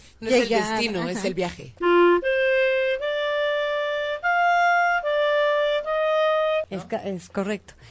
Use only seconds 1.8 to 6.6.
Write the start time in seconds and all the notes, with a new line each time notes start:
1.80 F4
2.22 C5
2.99 D5
4.22 F5
5.03 D5
5.84 D#5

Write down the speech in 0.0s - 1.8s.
No es el destino, es el viaje.